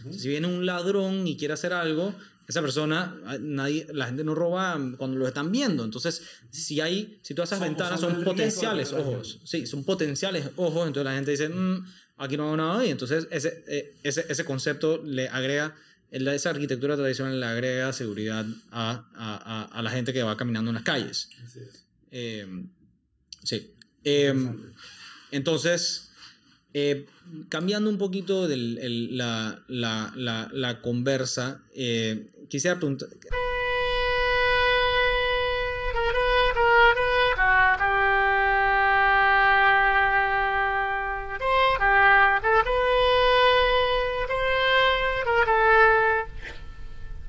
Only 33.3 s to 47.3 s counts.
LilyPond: \new Staff \with { instrumentName = "oboe" } { \time 4/4 \tempo 4 = 148 b'1~ | b'2~ b'8 ais'8 b'4 | ais'4 b'4 fis'4 g'4~ | g'1~ |
g'1 | c''4 g'4. a'8 b'4~ | b'2. c''4~ | c''4. ais'8 a'2 | }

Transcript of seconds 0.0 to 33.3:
Si viene un ladrón y quiere hacer algo, esa persona, nadie, la gente no roba cuando lo están viendo. Entonces, si hay, si todas esas ventanas son, potenciales ojos, sí, son potenciales ojos, entonces la gente dice, mm, aquí no hago nada y entonces ese, eh, ese, ese concepto le agrega, esa arquitectura tradicional le agrega seguridad a, a, a, la gente que va caminando en las calles. Em, sí. Em, entonces, eh, cambiando un poquito la, la, la, la, conversa, eh, quisiera preguntar,